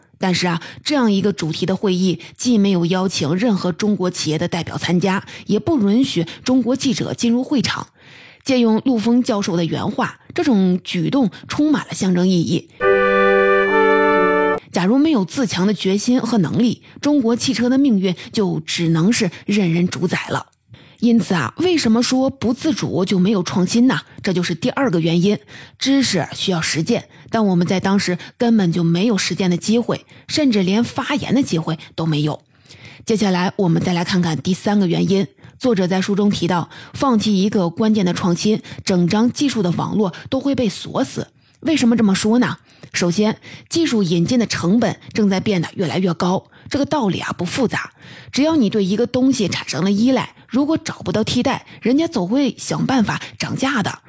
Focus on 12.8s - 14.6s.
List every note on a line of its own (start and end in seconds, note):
12.80 14.15 G3
12.80 13.68 G4
12.80 13.68 B4
12.80 14.57 D5
13.68 14.57 D4
13.68 14.58 A4
14.15 14.58 F#3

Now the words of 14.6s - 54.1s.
假如没有自强的决心和能力，中国汽车的命运就只能是任人主宰了。因此啊，为什么说不自主就没有创新呢？这就是第二个原因。知识需要实践，但我们在当时根本就没有实践的机会，甚至连发言的机会都没有。接下来，我们再来看看第三个原因。作者在书中提到，放弃一个关键的创新，整张技术的网络都会被锁死。为什么这么说呢？首先，技术引进的成本正在变得越来越高。这个道理啊不复杂，只要你对一个东西产生了依赖，如果找不到替代，人家总会想办法涨价的。